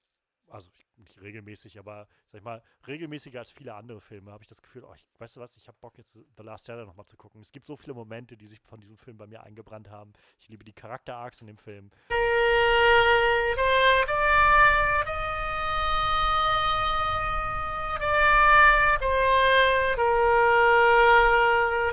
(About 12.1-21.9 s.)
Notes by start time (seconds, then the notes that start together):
12.10 A#4
13.57 C5
14.07 D5
15.05 D#5
18.00 D5
19.01 C5
19.97 A#4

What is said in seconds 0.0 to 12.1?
also nicht regelmäßig, aber sag ich mal, regelmäßiger als viele andere Filme, habe ich das Gefühl, oh, ich, weißt du was, ich habe Bock jetzt The Last Jedi nochmal zu gucken. Es gibt so viele Momente, die sich von diesem Film bei mir eingebrannt haben. Ich liebe die Charakter-Arcs in dem Film.